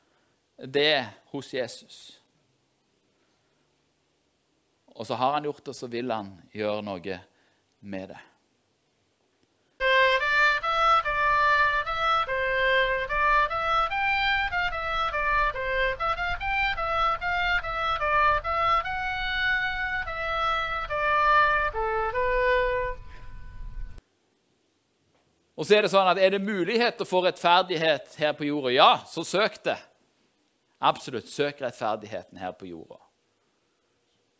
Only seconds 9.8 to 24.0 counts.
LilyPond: \new Staff \with { instrumentName = "oboe" } { \time 4/4 \tempo 4 = 146 c''4 d''4 e''4 d''4~ | d''4 e''4 c''2 | d''4 e''4 g''4. f''8 | e''4 d''4 c''4 e''8 f''8 |
g''4 e''4 f''4 e''4 | d''4 e''4 fis''2~ | fis''4 e''2 d''4~ | d''4 a'4 b'2 | }